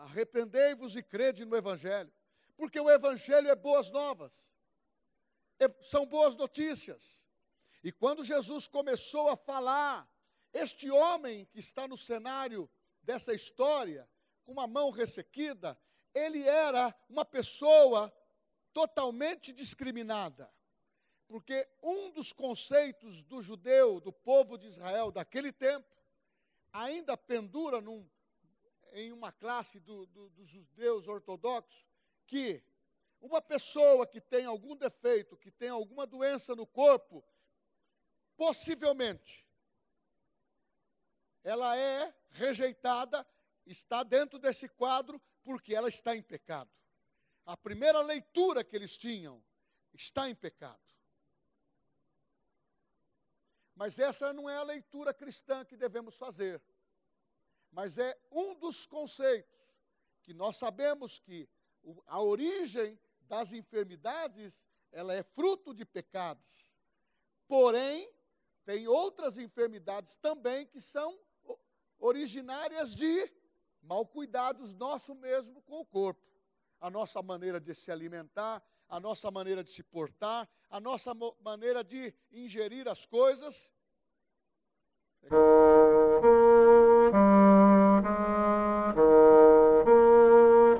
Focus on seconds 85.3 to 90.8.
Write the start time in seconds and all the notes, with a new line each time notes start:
85.31 D#3
86.21 A#3
87.11 G3
88.03 G#3
88.94 D#3
89.85 A#3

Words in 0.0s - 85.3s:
arrependei-vos e crede no Evangelho. Porque o Evangelho é boas novas, é, são boas notícias. E quando Jesus começou a falar, este homem que está no cenário dessa história, com uma mão ressequida, ele era uma pessoa totalmente discriminada. Porque um dos conceitos do judeu, do povo de Israel daquele tempo, ainda pendura num, em uma classe do, do, dos judeus ortodoxos, que uma pessoa que tem algum defeito, que tem alguma doença no corpo, possivelmente, ela é rejeitada, está dentro desse quadro, porque ela está em pecado. A primeira leitura que eles tinham está em pecado. Mas essa não é a leitura cristã que devemos fazer. Mas é um dos conceitos que nós sabemos que a origem das enfermidades, ela é fruto de pecados. Porém, tem outras enfermidades também que são originárias de mal cuidados nosso mesmo com o corpo. A nossa maneira de se alimentar, a nossa maneira de se portar, a nossa maneira de ingerir as coisas. É